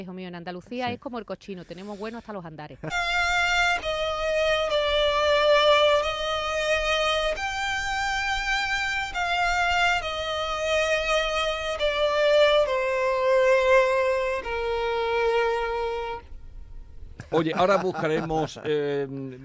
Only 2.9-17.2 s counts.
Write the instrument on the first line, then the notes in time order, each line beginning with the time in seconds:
violin
2.90 F5
3.82 D#5
4.70 D5
6.02 D#5
7.36 G5
9.14 F5
10.01 D#5
11.79 D5
12.65 C5
14.43 A#4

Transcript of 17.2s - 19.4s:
Oye, ahora buscaremos, eh,